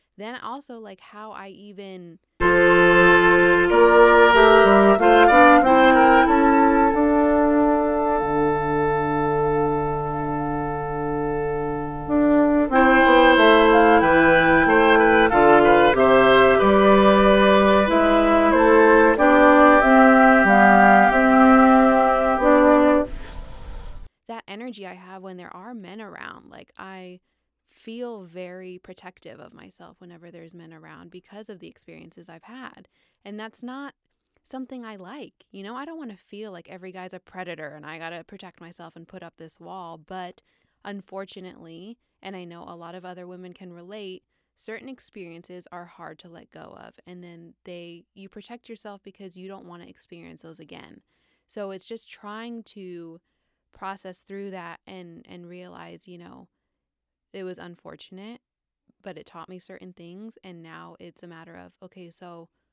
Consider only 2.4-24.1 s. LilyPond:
<<
  \new Staff \with { instrumentName = "flute" } { \time 4/4 \tempo 4 = 93 c''2 d''4 e''4 | f''4 g''4 a''4 f''4~ | f''1~ | f''1 |
g''4 e''8 f''8 g''2 | f''4 e''4 d''2 | e''4 c''4 d''4 e''4 | f''4 e''2 d''4 | }
  \new Staff \with { instrumentName = "oboe" } { \time 4/4 a'2 ais'2 | c''8 d''8 c''8 ais'8 a'2~ | a'1~ | a'1 |
c''2 b'4 c''8 b'8 | a'8 b'8 c''4 b'2~ | b'4 a'4 g'2~ | g'1 | }
  \new Staff \with { instrumentName = "clarinet" } { \time 4/4 f'2. g'4 | f'8 d'8 e'2 d'4~ | d'1~ | d'1 |
e'1 | f'4 g'2. | e'2 d'4 c'4 | b4 c'2 d'4 | }
  \new Staff \with { instrumentName = "bassoon" } { \time 4/4 f2 ais4 a8 g8 | a8 b8 c'4 cis'4 d'4~ | d'4 d2.~ | d2. d'4 |
c'8 b8 a4 e4 a4 | d4 c4 g2 | gis4 a4 b4 c'4 | g4 c'2 b4 | }
>>